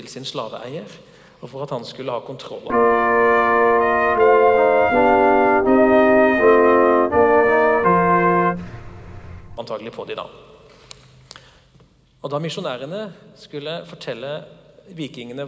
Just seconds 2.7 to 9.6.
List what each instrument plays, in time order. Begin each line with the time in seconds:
2.70 tuba A#3, trombone F4, horn A#4, trumpet D5
3.79 trumpet D#5
4.15 tuba A3, horn C5, trumpet F5
4.56 trombone D#4
4.90 tuba B3, trombone D4, horn G4
5.64 tuba C4, trombone D#4, trumpet D#5
6.38 tuba A3, trombone C4, horn F4
7.09 tuba A#3, trombone D4, horn A#4, trumpet D5
7.46 trombone D#4
7.83 tuba F3, trombone F4, trumpet C5